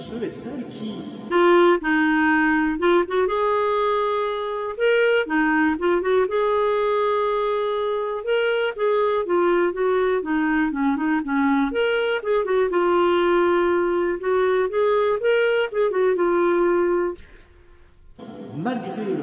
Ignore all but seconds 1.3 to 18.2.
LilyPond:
\new Staff \with { instrumentName = "clarinet" } { \time 4/4 \tempo 4 = 121 f'4 dis'2 f'8 fis'8 | gis'2. ais'4 | dis'4 f'8 fis'8 gis'2~ | gis'2 ais'4 gis'4 |
f'4 fis'4 dis'4 cis'8 dis'8 | cis'4 ais'4 gis'8 fis'8 f'4~ | f'2 fis'4 gis'4 | ais'4 gis'8 fis'8 f'2 | }